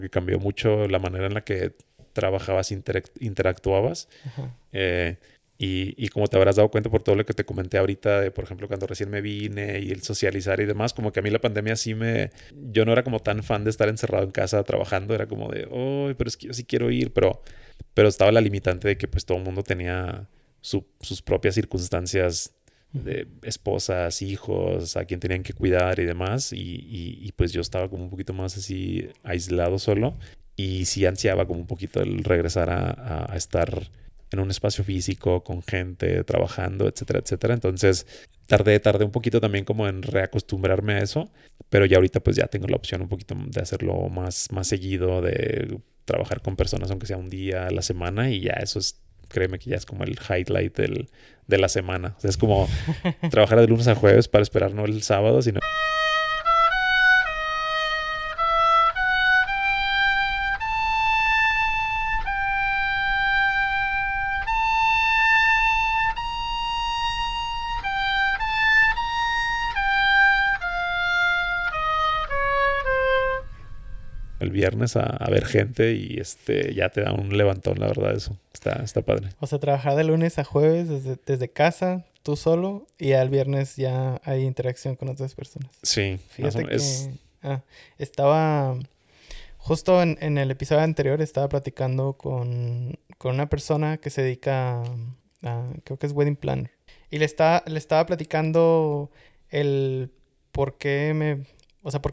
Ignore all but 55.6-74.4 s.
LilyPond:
\new Staff \with { instrumentName = "oboe" } { \time 4/4 \tempo 4 = 108 dis''4. e''8 fis''4 dis''4~ | dis''4 e''4 fis''4 g''4~ | g''4 a''2. | g''1 |
a''2. ais''4~ | ais''2 g''4 a''4 | ais''4. g''4. f''4~ | f''4 dis''4 cis''4 c''4 | }